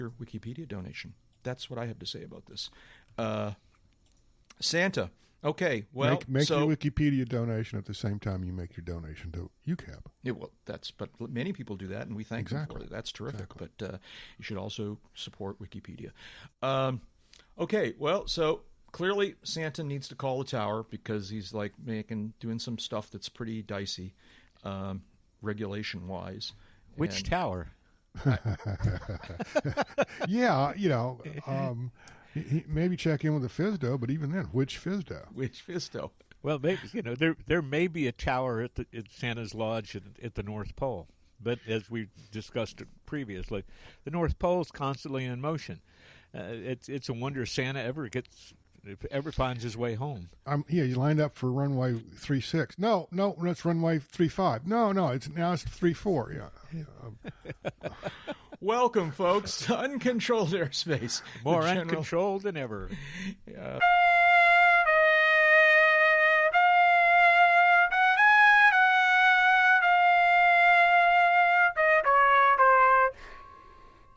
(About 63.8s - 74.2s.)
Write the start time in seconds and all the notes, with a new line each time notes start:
63.80 F5
64.85 D#5
66.53 F5
67.91 F#5
68.16 G#5
68.71 F#5
69.81 F5
71.76 D#5
72.04 C#5
72.58 C5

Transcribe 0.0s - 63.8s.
your Wikipedia donation. That's what I have to say about this. Uh, Santa. Okay. Well, make make so your Wikipedia donation at the same time you make your donation to UCAP. Yeah, well, that's but many people do that, and we thank Exactly. them for it. That's terrific. But uh, you should also support Wikipedia. Um, okay, well, so clearly Santa needs to call the tower because he's like making doing some stuff that's pretty dicey, um, regulation wise. Which tower? Yeah, you know, um, he- he- maybe check in with the FSDO, but even then, which FSDO? Which FSDO? Well, maybe you know there there may be a tower at, the, at Santa's Lodge at, at the North Pole, but as we discussed previously, the North Pole is constantly in motion. Uh, it's it's a wonder Santa ever gets ever finds his way home. I'm yeah, you lined up for runway three six. No, no, that's runway three five. No, no, it's now it's three four. Yeah, yeah. Welcome, folks, to uncontrolled airspace. More general- uncontrolled than ever. Uh,